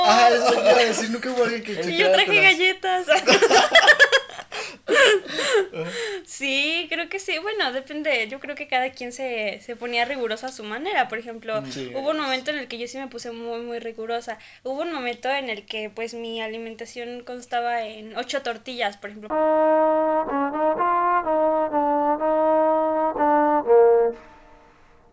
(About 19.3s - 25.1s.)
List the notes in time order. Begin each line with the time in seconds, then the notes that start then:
19.30 D#4
20.29 C#4
20.52 D#4
20.77 F4
21.24 D#4
21.70 D4
22.18 D#4
23.17 D4
23.64 A#3